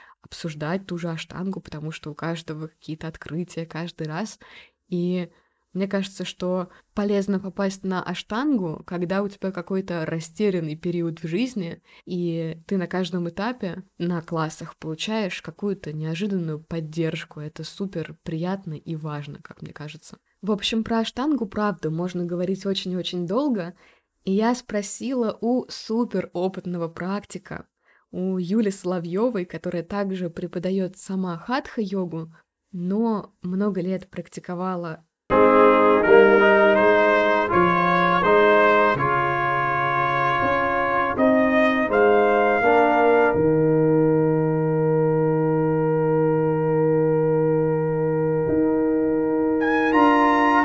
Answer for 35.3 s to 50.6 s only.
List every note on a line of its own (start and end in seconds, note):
35.30 36.01 G#3
35.30 36.03 C4
35.30 36.76 D#4
35.30 36.03 G#4
36.03 36.78 G3
36.03 36.39 A#3
36.03 36.75 A#4
36.39 37.48 D#4
36.75 37.51 G#3
36.75 41.88 G#4
36.75 37.48 C5
37.48 38.22 F3
37.48 38.21 F4
37.48 38.23 C#5
38.22 38.94 G#3
38.22 38.97 D#4
38.22 38.96 C5
38.94 40.41 C#3
38.94 41.17 F4
38.94 41.17 C#5
40.41 41.14 C#4
41.16 41.88 C4
41.16 42.63 D#4
41.16 41.90 D#5
41.88 42.60 G#3
41.88 42.61 C5
41.88 43.35 F5
42.60 43.34 A#3
42.60 43.35 D4
42.60 50.65 A#4
43.35 48.47 D#3
43.35 49.91 D#4
43.35 49.57 G5
48.48 49.94 D#4
49.60 49.92 G#5
49.91 50.65 D4
49.91 50.65 F4
49.91 50.65 A#5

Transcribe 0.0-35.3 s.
обсуждать ту же аштангу, потому что у каждого какие-то открытия каждый раз. И мне кажется, что полезно попасть на аштангу, когда у тебя какой-то растерянный период в жизни, и ты на каждом этапе на классах получаешь какую-то неожиданную поддержку. Это супер приятно и важно, как мне кажется. В общем, про аштангу, правда, можно говорить очень-очень долго, и я спросила у супер опытного практика, у Юли Соловьевой, которая также преподает сама хатха-йогу, но много лет практиковала